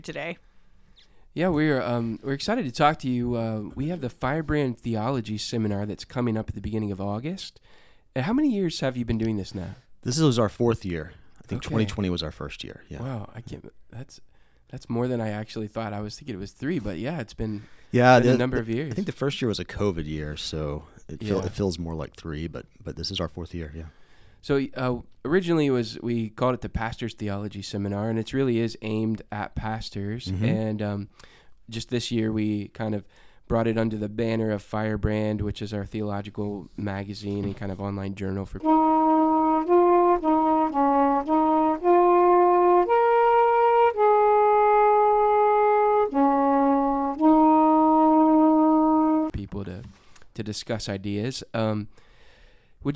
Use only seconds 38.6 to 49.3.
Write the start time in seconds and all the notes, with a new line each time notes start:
38.60 D#4
39.64 F4
40.19 D#4
40.69 C#4
41.23 D#4
41.79 F4
42.85 A#4
43.93 G#4
46.08 C#4
47.15 D#4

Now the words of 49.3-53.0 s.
people to to discuss ideas. Um, would